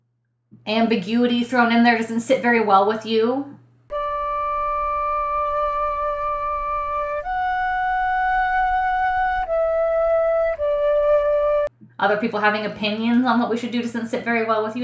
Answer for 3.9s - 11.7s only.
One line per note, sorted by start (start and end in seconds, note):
3.90 7.22 D5
7.22 9.45 F#5
9.45 10.56 E5
10.57 11.67 D5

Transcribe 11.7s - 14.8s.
Other people having opinions on what we should do doesn't sit very well with you,